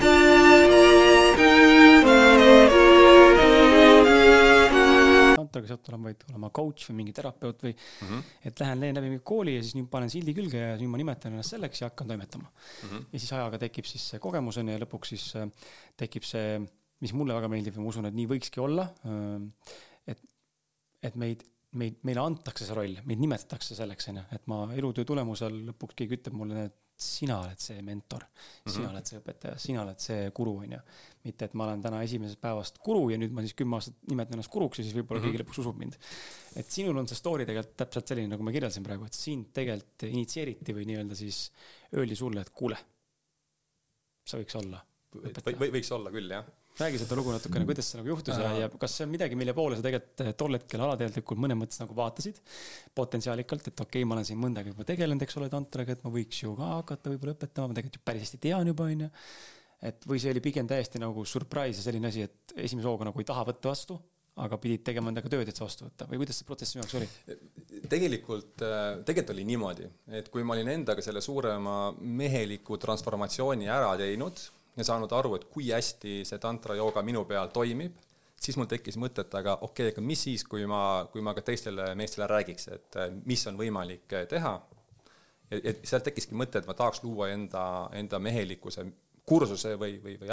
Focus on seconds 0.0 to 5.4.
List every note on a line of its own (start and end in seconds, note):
0.00 0.65 D4
0.00 1.35 F4
0.00 1.34 D5
0.00 0.68 A5
0.65 1.32 A#3
0.65 1.37 A#5
1.34 2.01 D#4
1.34 2.03 D#4
1.34 2.02 A#4
1.34 2.04 G5
2.01 2.69 A3
2.01 2.69 C4
2.01 2.69 C5
2.01 2.37 F5
2.37 2.67 D#5
2.67 3.37 A#3
2.67 3.38 F4
2.67 3.69 A#4
2.67 3.34 C#5
3.35 4.07 C4
3.35 4.05 D#4
3.35 4.02 D#5
3.69 4.70 G#4
4.03 5.36 C#4
4.03 4.70 C#4
4.03 4.71 F5
4.70 5.36 A#3
4.70 5.36 F#4
4.70 5.36 F#5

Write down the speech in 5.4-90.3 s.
tantraga seotud olema, vaid olema coach või mingi terapeut või mm -hmm. et lähen leen läbi mingi kooli ja siis nüüd panen sildi külge ja nüüd ma nimetan ennast selleks ja hakkan toimetama mm. -hmm. ja siis ajaga tekib siis see kogemus on ju ja lõpuks siis äh, tekib see, mis mulle väga meeldib ja ma usun, et nii võikski olla. Et, et meid, meid, meile antakse see roll, meid nimetatakse selleks, on ju, et ma elutöö tulemusel lõpuks keegi ütleb mulle, et sina oled see mentor mm, -hmm. sina oled see õpetaja, sina oled see guru, on ju. mitte, et ma olen täna esimesest päevast guru ja nüüd ma siis kümme aastat nimetan ennast guruks ja siis võib-olla mm -hmm. keegi lõpuks usub mind. et sinul on see story tegelikult täpselt selline, nagu ma kirjeldasin praegu, et sind tegelikult initsieeriti või nii-öelda siis öeldi sulle, et kuule, sa võiks olla või võiks olla küll, jah räägi seda lugu natukene, kuidas see nagu juhtus ja, ja kas see on midagi, mille poole sa tegelikult eh, tol hetkel alateadlikult mõnes mõttes nagu vaatasid potentsiaalikalt, et okei okay,, ma olen siin mõnda aega juba tegelenud, eks ole, tantraga, et ma võiks ju ka hakata võib-olla õpetama, ma tegelikult ju päris hästi tean juba, onju. et või see oli pigem täiesti nagu surprise ja selline asi, et esimese hooga nagu ei taha võtta vastu, aga pidid tegema endaga tööd, et see vastu võtta või kuidas see protsess sinu jaoks oli? tegelikult, äh, tegelikult oli niimoodi, et kui ma olin endaga selle suurema meheliku transformatsiooni ära teinud ja saanud aru, et kui hästi see tantra jooga minu peal toimib, siis mul tekkis mõte, et aga okei okay,, aga mis siis, kui ma, kui ma ka teistele meestele räägiks, et äh, mis on võimalik äh, teha. et sealt tekkiski mõte, et ma tahaks luua enda, enda mehelikkuse kursuse või, või, või